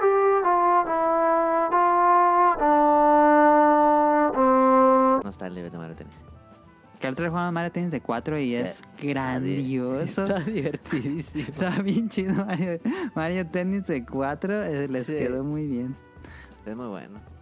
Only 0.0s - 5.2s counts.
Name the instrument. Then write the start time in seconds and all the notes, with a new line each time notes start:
trombone
0.00 G4
0.43 F4
0.85 E4
1.71 F4
2.59 D4
4.34 C4